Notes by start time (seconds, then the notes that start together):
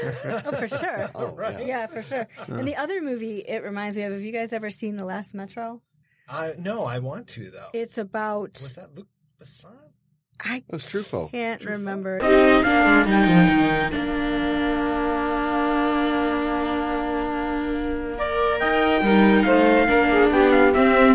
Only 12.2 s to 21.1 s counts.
12.20 C4 D#4 G4 D#5
12.62 A#3 D4 A#4 F5
12.84 G#3
13.06 G3 D#4 G5
13.26 F3
13.48 D#3
13.91 A#3 D4 F5
18.17 A#4 D5
18.59 D#4 D#5 G5
19.01 G3 D#4 A#4
19.43 A3 C5 F5
19.87 A#3 D4 A#4
20.11 G#4
20.31 B3 G4 G5
20.51 F5
20.73 C4 E5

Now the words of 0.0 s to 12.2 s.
Oh, for sure. Oh, Right. Yeah, for sure. And the other movie it reminds me of, have you guys ever seen The Last Metro? uh, no, I want to though. It's about, was that Luc Besson? I That's Truffaut. can't remember.